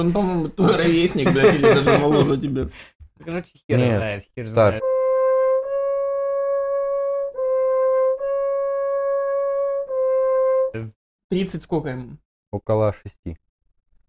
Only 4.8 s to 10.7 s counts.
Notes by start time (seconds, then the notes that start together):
4.80 C5
5.63 C#5
7.34 C5
8.18 C#5
9.87 C5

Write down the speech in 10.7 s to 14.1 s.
знает. 30 сколько ему? Около шести.